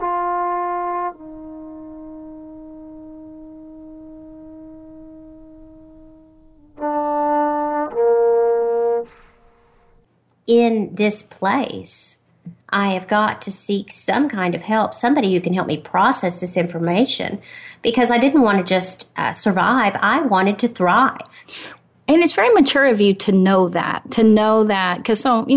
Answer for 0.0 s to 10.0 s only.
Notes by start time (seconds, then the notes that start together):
0.00 F4
1.12 D#4
6.77 D4
7.91 A#3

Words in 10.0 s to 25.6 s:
in this place. I have got to seek some kind of help, somebody who can help me process this information because I didn't want to just uh, survive. I wanted to thrive. And it's very mature of you to know that, to know that, because so, you